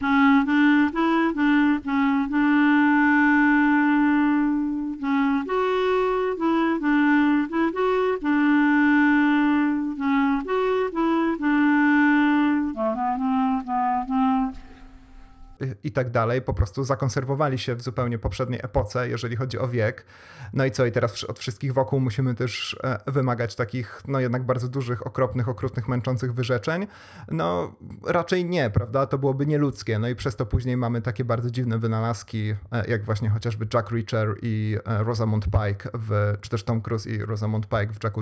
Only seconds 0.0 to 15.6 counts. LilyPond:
\new Staff \with { instrumentName = "clarinet" } { \time 4/4 \tempo 4 = 132 cis'4 d'4 e'4 d'4 | cis'4 d'2.~ | d'2. cis'4 | fis'2 e'4 d'4~ |
d'8 e'8 fis'4 d'2~ | d'2 cis'4 fis'4 | e'4 d'2. | a8 b8 c'4 b4 c'4 | }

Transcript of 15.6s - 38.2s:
i tak dalej, po prostu zakonserwowali się w zupełnie poprzedniej epoce, jeżeli chodzi o wiek. No i co, i teraz od wszystkich wokół musimy też e, wymagać takich, no jednak bardzo dużych, okropnych, okrutnych, męczących wyrzeczeń? No raczej nie, prawda? To byłoby nieludzkie. No i przez to później mamy takie bardzo dziwne wynalazki, e, jak właśnie chociażby Jack Reacher i e, Rosamund Pike, w, czy też Tom Cruise i Rosamund Pike w Jacku